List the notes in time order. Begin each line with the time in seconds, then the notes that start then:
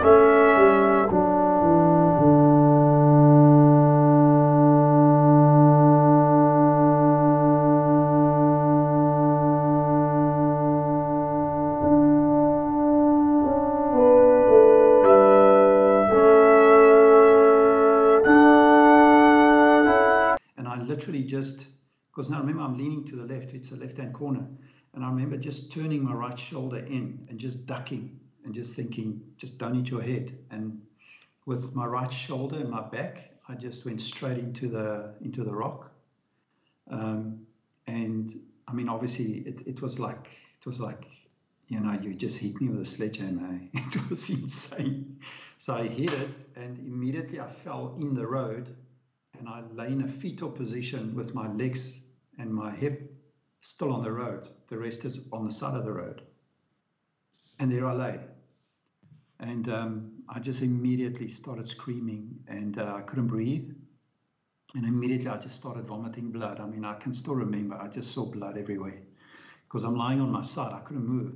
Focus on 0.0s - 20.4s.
0.00 A3 C#4 A4 E5
0.56 G3
1.10 F#3 D4 F#5
1.61 E3
2.17 D3
11.83 D4
13.44 C#4
13.92 B3 B4
14.48 A3
15.02 G3 E5
16.08 A3 C#4 A4
18.23 D4 F#5
19.85 C#4 E4